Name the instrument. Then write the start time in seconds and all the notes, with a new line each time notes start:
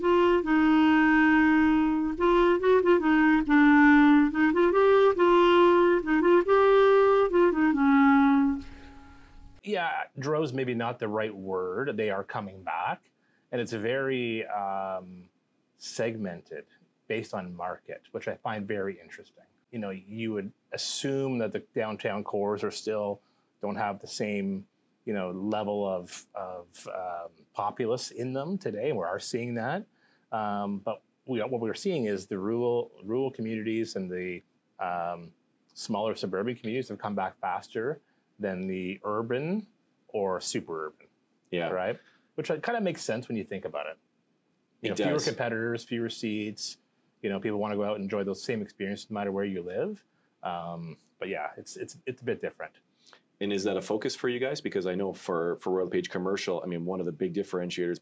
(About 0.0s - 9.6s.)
clarinet
0.00 F4
0.43 D#4
2.18 F4
2.59 F#4
2.82 F4
2.99 D#4
3.46 D4
4.31 D#4
4.53 F4
4.72 G4
5.15 F4
6.02 D#4
6.21 F4
6.45 G4
7.30 F4
7.52 D#4
7.72 C#4